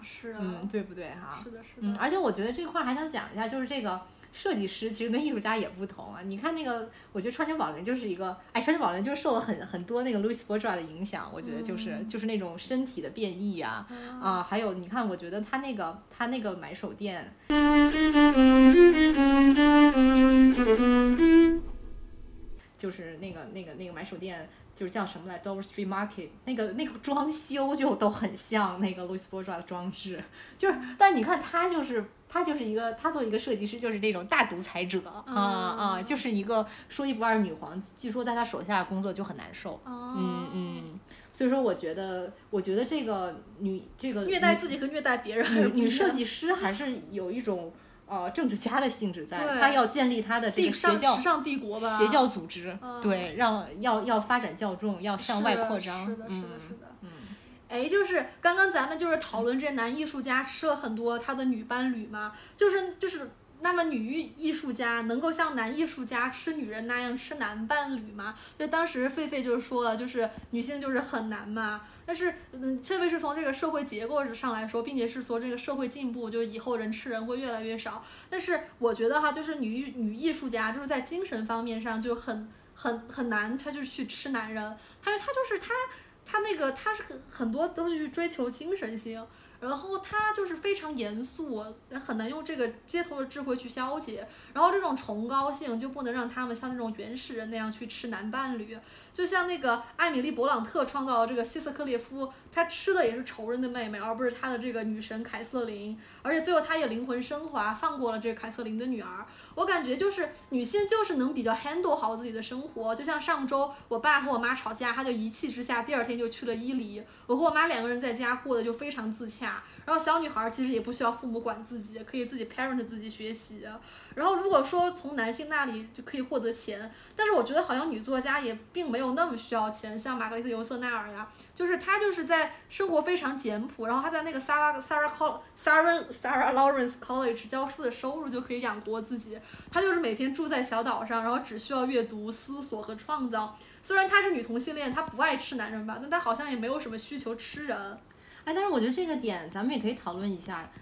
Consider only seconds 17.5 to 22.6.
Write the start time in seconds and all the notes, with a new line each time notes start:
17.50 D4
17.93 D#4
18.13 D4
18.33 C4
18.73 F4
18.93 D#4
19.14 C#4
19.55 D4
19.92 C4
20.57 B3
20.65 A3
20.77 B3
21.18 E4